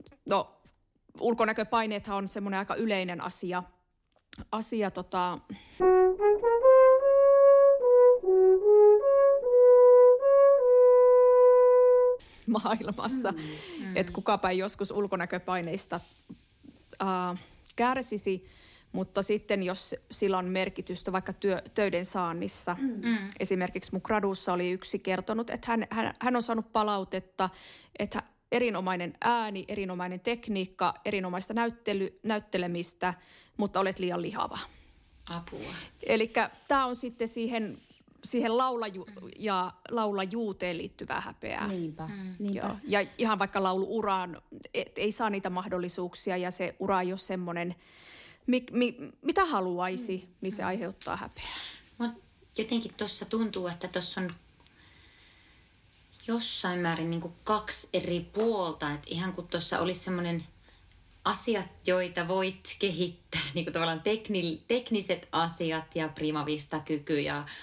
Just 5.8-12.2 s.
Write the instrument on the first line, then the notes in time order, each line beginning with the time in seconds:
horn
5.80 F#4
6.19 G#4
6.42 A#4
6.61 C5
6.99 C#5
7.80 B4
8.23 F#4
8.60 G#4
9.00 C#5
9.42 B4
10.19 C#5
10.59 B4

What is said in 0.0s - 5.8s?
no ulkonäköpaineethan on semmoinen aika yleinen asia, asia tota,